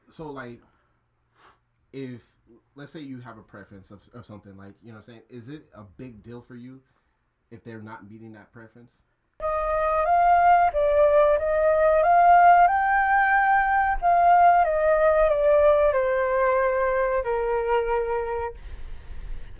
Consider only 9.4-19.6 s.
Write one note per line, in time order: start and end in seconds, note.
9.40 10.05 D#5
10.05 10.70 F5
10.73 11.38 D5
11.38 12.02 D#5
12.02 12.67 F5
12.67 13.97 G5
14.01 14.64 F5
14.64 15.29 D#5
15.29 15.93 D5
15.93 17.23 C5
17.23 18.54 A#4